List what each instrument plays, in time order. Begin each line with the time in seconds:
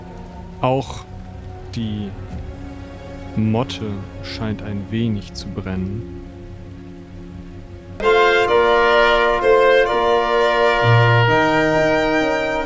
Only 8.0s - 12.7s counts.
8.00 tuba A3, trombone F4, oboe C5, violin F5
8.47 tuba A#3, oboe A#4, violin D5
9.41 tuba A3, violin C5, oboe C5
9.85 oboe A#4, violin D5
9.92 tuba A#3
10.82 tuba A#2
11.27 tuba D#3, trombone D#4, violin G5
11.75 tuba D#4
12.20 tuba C#4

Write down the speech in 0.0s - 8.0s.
Auch die Motte scheint ein wenig zu brennen.